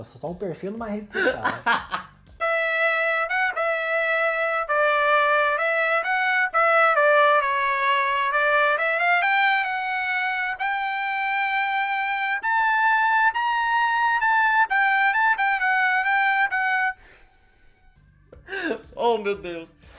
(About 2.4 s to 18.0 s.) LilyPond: \new Staff \with { instrumentName = "trumpet" } { \time 4/4 \tempo 4 = 132 e''2 fis''8 e''4.~ | e''4 d''2 e''4 | fis''4 e''4 d''4 cis''4~ | cis''4 d''4 e''8 f''8 g''4 |
fis''2 g''2~ | g''2 a''2 | ais''2 a''4 g''4 | a''8 g''8 fis''4 g''4 fis''4 | }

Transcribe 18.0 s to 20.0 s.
Oh, meu Deus.